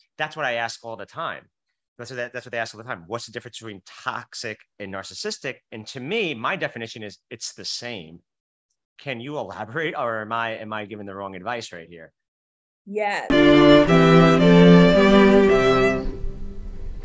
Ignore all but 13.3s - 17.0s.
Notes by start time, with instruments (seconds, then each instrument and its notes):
13.30 cello D3, viola D4, violin F4 D5
13.86 cello E3, viola C4, violin G4 E5
14.38 cello F3, violin A4 D5
14.93 cello G3, viola B3, violin G4
15.47 cello C3, viola G3, violin E5